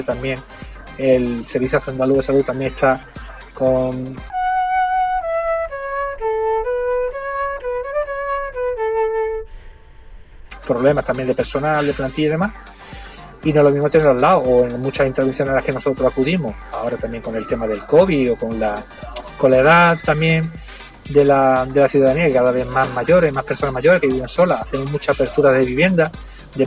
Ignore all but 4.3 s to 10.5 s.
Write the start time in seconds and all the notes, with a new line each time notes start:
4.30 F#5
5.20 E5
5.69 C#5
6.20 A4
6.63 B4
7.12 C#5
7.61 B4
7.82 C#5
7.93 D5
8.05 C#5
8.53 B4
8.76 A4